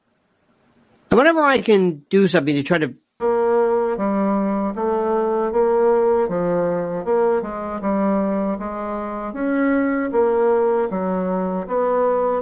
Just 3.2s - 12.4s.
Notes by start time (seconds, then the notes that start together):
3.20 A#3
3.97 G3
4.75 A3
5.51 A#3
6.28 F3
7.04 A#3
7.42 G#3
7.81 G3
8.58 G#3
9.33 C#4
10.12 A#3
10.90 F#3
11.67 B3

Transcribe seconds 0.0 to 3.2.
And whenever I can do something to try to